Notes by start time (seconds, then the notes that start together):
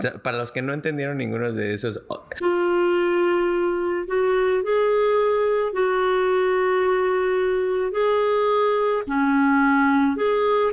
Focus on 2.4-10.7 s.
2.41 F4
4.07 F#4
4.63 G#4
5.72 F#4
7.92 G#4
9.07 C#4
10.16 G#4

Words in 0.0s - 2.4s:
para los que no entendieron ninguno de esos,